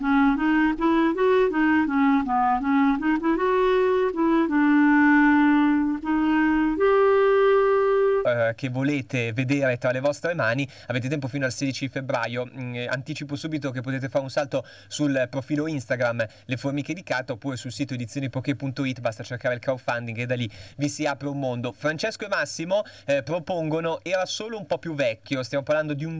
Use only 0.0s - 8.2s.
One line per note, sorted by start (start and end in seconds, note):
0.00 0.36 C#4
0.36 0.73 D#4
0.78 1.14 E4
1.14 1.50 F#4
1.50 1.86 D#4
1.86 2.24 C#4
2.24 2.60 B3
2.60 2.98 C#4
2.98 3.17 D#4
3.20 3.36 E4
3.36 4.11 F#4
4.13 4.48 E4
4.48 5.98 D4
6.02 6.77 D#4
6.77 8.25 G4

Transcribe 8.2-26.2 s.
eh, che volete vedere tra le vostre mani, avete tempo fino al 16 febbraio, mm, anticipo subito che potete fare un salto sul profilo Instagram Le Formiche di Carta oppure sul sito edizioniepoche.it, basta cercare il crowdfunding e da lì vi si apre un mondo. Francesco e Massimo eh, propongono Era solo un po' più vecchio, stiamo parlando di un